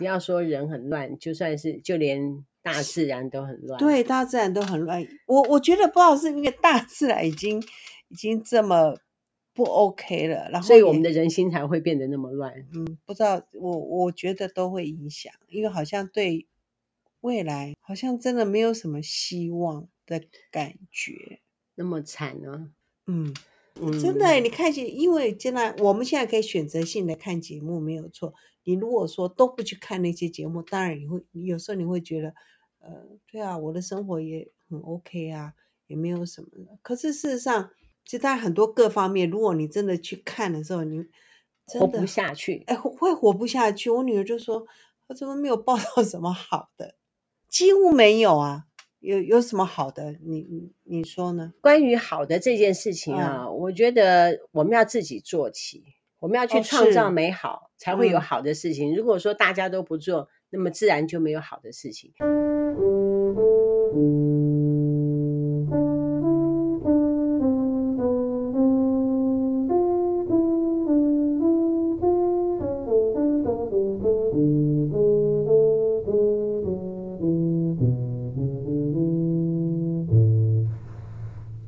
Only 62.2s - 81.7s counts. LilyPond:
\new Staff \with { instrumentName = "tuba" } { \time 4/4 \tempo 4 = 104 d'4 g4 a4 d4~ | d2 d'4 e'4 | d'4 c'4 b4 c'4~ | c'4 f'4 e'4 d'4 |
e'4 f'4 cis'8 a8 d'8 ais8 | g8 a8 d4 gis4 a4 | gis4 fis4 e4 b,4 | cis8 d8 e2 a,4 | }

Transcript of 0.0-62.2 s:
不要说人很乱，就算是就连大自然都很乱。对，大自然都很乱。我我觉得不知道是因为大自然已经已经这么 不 OK 了，然后所以我们的人心才会变得那么乱。嗯，不知道，我我觉得都会影响，因为好像对未来好像真的没有什么希望的感觉，那么惨呢？嗯，真的，你看见，因为现在我们现在可以选择性的看节目，没有错。你如果说都不去看那些节目，当然你会，有时候你会觉得，呃，对啊，我的生活也很 OK 啊，也没有什么的。可是事实上，其实在很多各方面，如果你真的去看的时候，你真的活不下去，哎，会活不下去。我女儿就说，我怎么没有报道什么好的？几乎没有啊。有有什么好的？你你你说呢？关于好的这件事情啊，嗯、我觉得我们要自己做起，我们要去创造美好，哦、才会有好的事情。嗯、如果说大家都不做，那么自然就没有好的事情。